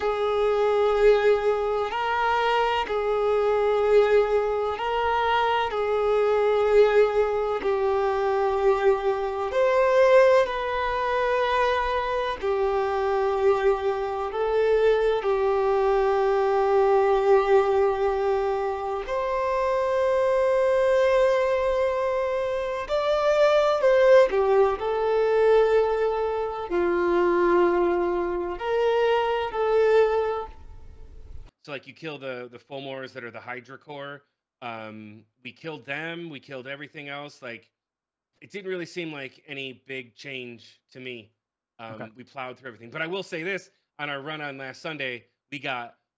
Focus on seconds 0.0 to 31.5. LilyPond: \new Staff \with { instrumentName = "violin" } { \time 4/4 \tempo 4 = 63 gis'2 ais'4 gis'4~ | gis'4 ais'4 gis'2 | g'2 c''4 b'4~ | b'4 g'2 a'4 |
g'1 | c''1 | d''4 c''8 g'8 a'2 | f'2 ais'4 a'4 | }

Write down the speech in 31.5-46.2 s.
So like you kill the the Fomors that are the Hydra Corps. Um, we killed them. We killed everything else. Like it didn't really seem like any big change to me. Um, Okay. We plowed through everything. But I will say this: on our run on last Sunday, we got